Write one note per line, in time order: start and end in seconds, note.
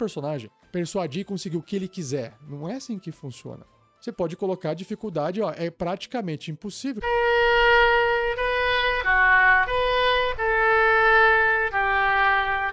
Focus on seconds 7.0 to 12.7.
7.02 8.37 A#4
8.37 9.04 B4
9.04 9.67 F#4
9.67 10.34 B4
10.37 11.71 A4
11.71 12.72 G4